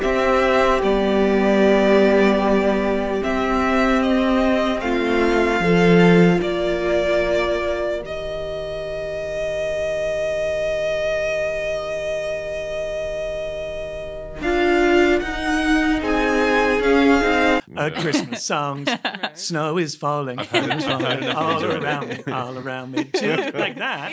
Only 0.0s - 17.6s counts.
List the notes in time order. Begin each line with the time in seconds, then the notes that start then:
0.00 C4 G4 E5
0.82 G3 B3 D5
3.22 C4 E5
4.02 D#5
4.80 A3 F4 F5
5.60 F3 F4 A4
6.38 A#3 A#4 D5
8.00 D#3 G4 D#5
14.41 D4 F4 F5
15.19 D#4 F#5
16.01 C4 G#4 G#5
16.79 C#4 F5
17.22 C4 D#4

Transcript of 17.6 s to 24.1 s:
uh, Christmas songs. Snow is falling, falling all around me, all around me, too, like that.